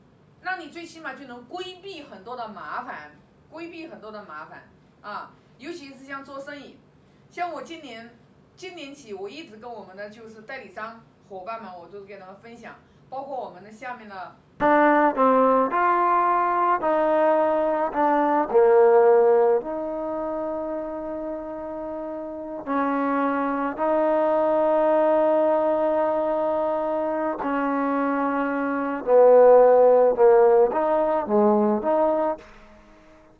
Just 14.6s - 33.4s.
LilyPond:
\new Staff \with { instrumentName = "trombone" } { \time 4/4 \tempo 4 = 108 d'4 c'4 f'2 | dis'2 d'4 ais4~ | ais4 dis'2.~ | dis'2~ dis'8 cis'4.~ |
cis'8 dis'2.~ dis'8~ | dis'2. cis'4~ | cis'2 b2 | ais4 dis'4 gis4 dis'4 | }